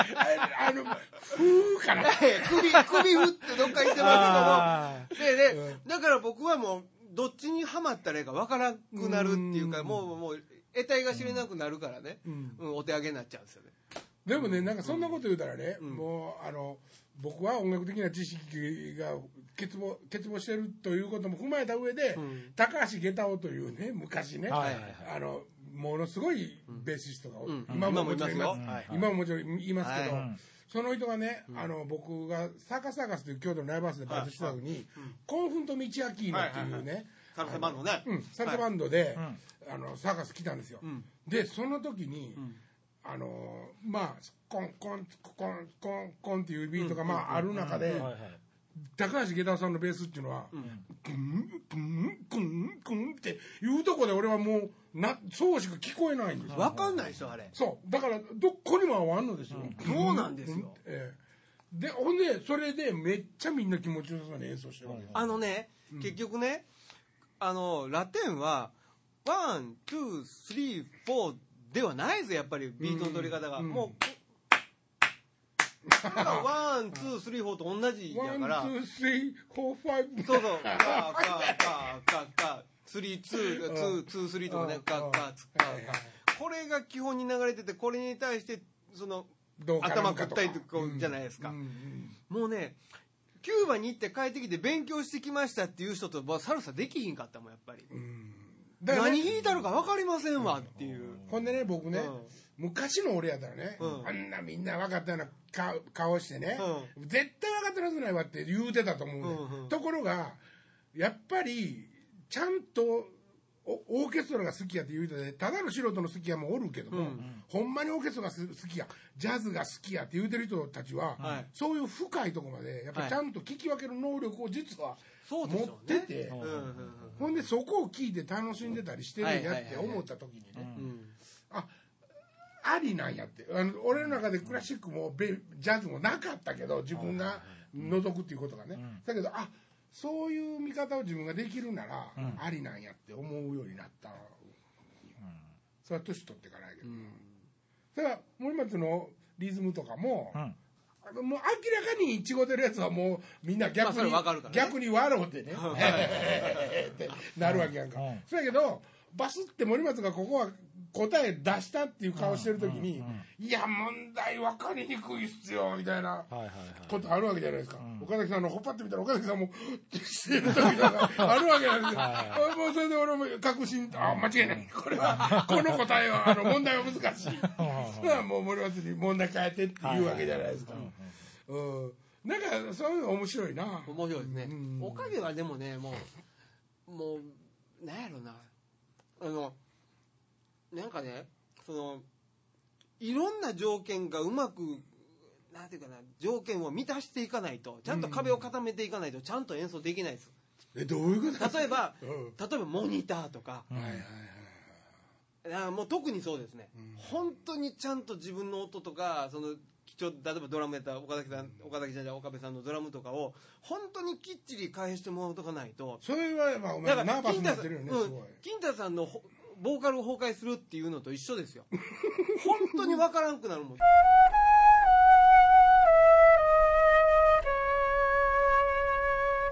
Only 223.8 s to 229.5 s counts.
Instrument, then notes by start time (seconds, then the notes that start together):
flute
223.80 F5
224.02 F#5
224.32 G#5
224.83 F#5
225.85 E5
226.36 D#5
227.44 C#5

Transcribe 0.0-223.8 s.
ああのふーかな。首、首振ってどっか行ってあますけど。で、で、だから僕はもう、どっちにはまったらいいか分からなくなるっていうか、もう、もう、得体が知れなくなるからね。うん、お手上げになっちゃうんですよね。でもねなんかそんなこと言うたらね、もうあの僕は音楽的な知識が欠乏欠乏してるということも踏まえた上で、高橋下駄男というね昔ね、はいはいはい。あのものすごいベーシストが、ん。今ももちろんいます今も今ももちろんいますけど、はい。その人がね、あの僕がサーカスサーカスという京都のライブハウスでバイトしてた時に、コンフント道明っていうね、はいはいはい。サルサバンドね。うん、サルサバンドで、あのサーカス来たんですよ、でその時に、あのまあコンコンコンコンコンっていうビートがまあある中で。高橋下駄さんのベースっていうのは、グングングングンっていうとこで俺はもうなそうしか聞こえないんですよ。わかんないでしょあれ。そう。だからどっこにも合わんのですよ、そうなんですよ。ええ。でほんでそれでめっちゃみんな気持ちよさそうに演奏してるわけ。よあのね、結局ねあのラテンは one two three four ではないですよやっぱりビートの取り方が、うん。もう one two three four と同じ one、やから。two、three、four、five。そうそう、 カーカーカーカースリーツー、ツー、ツースリーとかね、カーカーツカーカー。これが基本に流れてて、これに対して、その、頭くったりとかじゃないですか。うん。うん。もうね、キューバに行って帰ってきて勉強してきましたっていう人と、まあサルサできひんかったもん、やっぱり。だからね何弾いたのか分かりませんわっていう。ほんでね、僕ね、うん。昔の俺やったらね、うん。あんなみんな分かったような顔顔してね、う絶対分かってるはずないわって言うてたと思うね、うんうん。ところが、やっぱり、ちゃんと、おオーケストラが好きやって言うてて、ただの素人の好きやもおるけども、ほんまにオーケストラが好きや、ジャズが好きやって言うてる人たちは、はい。そういう深いところまで、やっぱりちゃんと聞き分ける能力を実は持ってて、うんうんほんでそこを聞いて楽しんでたりしてるんやって思った時にね、うん。うん。あありなんやって。あの俺の中でクラシックもベジャズもなかったけど自分が覗くっていうことがね、だけどあそういう見方を自分ができるなら、ありなんやって思うようになった、それは年取ってからやけど、だから森松のリズムとかも、もう明らかに違ってるやつはもうみんな逆に、まあね。逆に笑うてね。ってなるわけやんか、うんそやけどバスって森松がここは答え出したっていう顔してる時に、いや問題分かりにくいっすよみたいなはいはいはい。ことあるわけじゃないですか、岡崎さんのほっぱってみたら岡崎さんもしてる時とかあるわけなんですよ。あ もうそれで俺も確信あ間違いない。これは この答えはあの問題は難しい。それはもう森松に問題変えてって言うわけじゃないですか、うん、なんかそういうの面白いな。面白いですね、うん。おかげはでもねもうもうなんやろなあのなんかねそのいろんな条件がうまくなんていうかな条件を満たしていかないとちゃんと壁を固めていかないとちゃんと演奏できないです。えどういうこと？例えば、うん。例えばモニターとか、はいはいはいあもう特にそうですね、本当にちゃんと自分の音とかその貴重例えばドラムやったら岡崎さん岡崎じゃない岡部さんのドラムとかを本当にきっちり返してもらうとかないと。それはまあお前ナーバスになってるよねすごい、うん、金太さんのほボーカルを崩壊するっていうのと一緒ですよ。本当に分からんくなるもん。